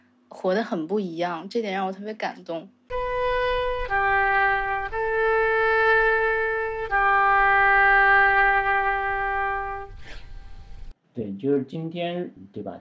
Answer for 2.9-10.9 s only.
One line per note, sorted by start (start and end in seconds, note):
2.90 3.89 B4
3.89 4.89 G4
4.92 6.90 A4
6.90 9.90 G4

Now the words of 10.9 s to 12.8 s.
对，就是今天，对吧？